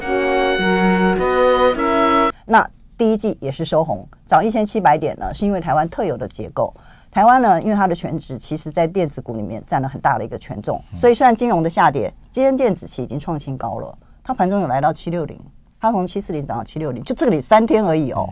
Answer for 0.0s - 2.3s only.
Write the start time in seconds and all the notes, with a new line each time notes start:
0.00 A#3 C#4 F#4 F#5
0.58 F#3 F#4 A#4
1.17 B3 B4 D#5
1.72 C#4 E4 A#4 E5